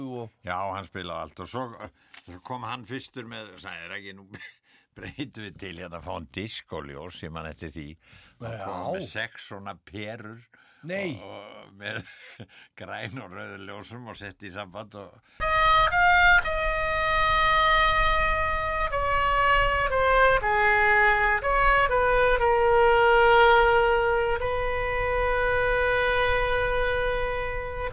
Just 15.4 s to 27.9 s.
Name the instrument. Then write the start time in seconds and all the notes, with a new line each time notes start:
oboe
15.40 D#5
15.90 F5
16.44 D#5
18.90 C#5
19.90 C5
20.41 G#4
21.41 C#5
21.89 B4
22.39 A#4
24.40 B4